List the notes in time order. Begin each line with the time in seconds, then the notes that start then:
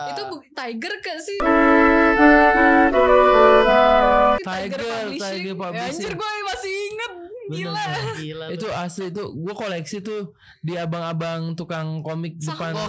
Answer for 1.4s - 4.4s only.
1.40 C#4 E4 A4 E5
2.15 D4 F#5
2.53 C#4 E4
2.90 B3 F#4 B4 E5
3.07 D5
3.32 A3
3.63 G#3 B3 E5
4.00 D5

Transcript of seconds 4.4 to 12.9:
Tiger, Publishing. Tiger Publishing. Ya, anjir gue masih inget. Gila. Gila. itu asli itu gue koleksi tuh di abang-abang tukang komik depan Sama.